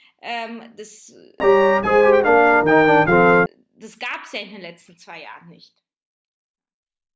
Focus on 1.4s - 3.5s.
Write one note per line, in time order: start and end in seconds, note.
1.40 1.83 G3
1.40 1.83 G4
1.40 1.82 C#5
1.40 1.81 A#5
1.82 2.24 G#3
1.82 2.04 G#4
1.82 2.25 C5
1.82 2.12 G#5
2.04 2.24 G4
2.12 2.22 G5
2.23 2.61 A#3
2.23 2.65 D4
2.23 3.06 A#4
2.23 2.65 F5
2.61 3.03 D#3
2.61 3.06 G5
2.68 2.86 D#4
2.86 3.06 D4
3.06 3.46 F3
3.06 3.46 C4
3.06 3.46 A4
3.06 3.46 F5